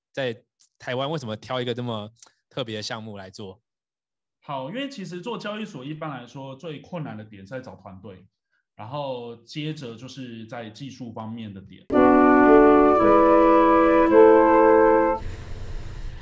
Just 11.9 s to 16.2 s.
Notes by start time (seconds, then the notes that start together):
11.90 B3 D4 F#4 D5
12.45 A3
12.96 G#3 E4 B4
14.09 A3 A4 C5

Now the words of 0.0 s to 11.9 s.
在台湾为什么挑一个这么特别的项目来做？好，因为其实做交易所一般来说最困难的点是在找团队，然后接着就是在技术方面的点。